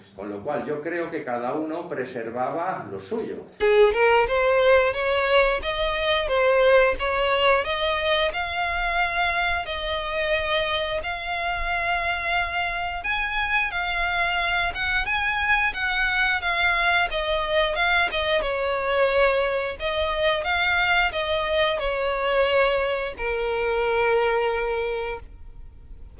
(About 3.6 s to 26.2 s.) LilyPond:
\new Staff \with { instrumentName = "violin" } { \time 4/4 \tempo 4 = 89 gis'8 ais'8 c''4 cis''4 dis''4 | c''4 cis''4 dis''4 f''4~ | f''4 dis''2 f''4~ | f''2 gis''4 f''4~ |
f''8 fis''8 gis''4 fis''4 f''4 | dis''4 f''8 dis''8 cis''2 | dis''4 f''4 dis''4 cis''4~ | cis''4 ais'2. | }